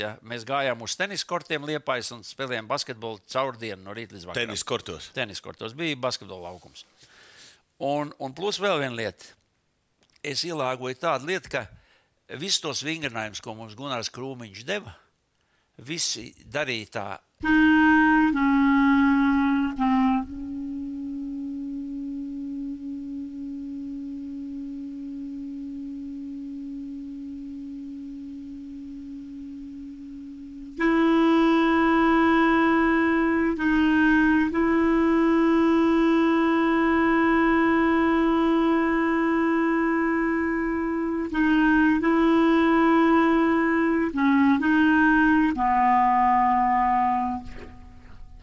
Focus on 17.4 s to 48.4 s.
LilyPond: \new Staff \with { instrumentName = "clarinet" } { \time 4/4 \tempo 4 = 64 dis'4 cis'4. c'8 cis'4~ | cis'1~ | cis'1~ | cis'2~ cis'16 e'4.~ e'16~ |
e'4~ e'16 dis'4 e'4.~ e'16~ | e'1~ | e'4. dis'8. e'4.~ e'16~ | e'8 cis'8 dis'4 b2 | }